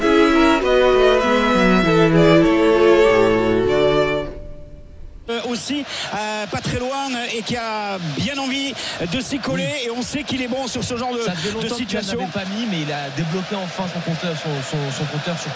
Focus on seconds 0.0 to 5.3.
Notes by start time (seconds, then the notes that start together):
0.00 C#4 E4 G#4 E5
0.34 A#4
0.59 B3 F#4 B4 D#5
0.93 A3
1.20 G#3 B3 E5
1.54 F#3
1.82 E3 E4 A4
2.12 G#4 D5
2.40 A3 A4 C#5
2.73 F4
3.02 A2 G4
3.34 F#4
3.64 D3 D5